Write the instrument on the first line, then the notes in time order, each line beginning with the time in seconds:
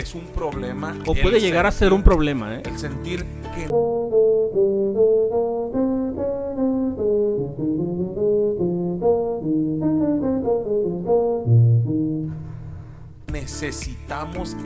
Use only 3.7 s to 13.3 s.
tuba
3.70 A#3
4.10 A3
4.53 G3
4.94 A3
5.30 A#3
5.73 C4
6.16 C#4
6.56 C4
6.97 G#3
7.37 C#3
7.58 D#3
7.78 F3
7.97 F#3
8.15 G#3
8.58 F3
9.01 A#3
9.41 D#3
9.81 D#4
10.00 D4
10.22 C4
10.44 A#3
10.64 G#3
10.83 F3
11.06 A#3
11.45 A#2
11.84 D#3